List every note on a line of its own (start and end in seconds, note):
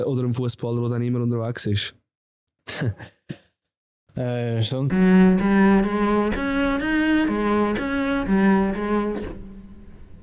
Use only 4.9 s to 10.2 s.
4.90 5.38 F#3
5.40 5.84 G3
5.84 6.31 G#3
6.35 6.80 C#4
6.80 7.27 D#4
7.27 7.75 G#3
7.78 8.26 C#4
8.26 8.74 G3
8.75 9.22 G#3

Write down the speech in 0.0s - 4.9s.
oder einem Fußballer, der dann immer unterwegs ist? Äh, schon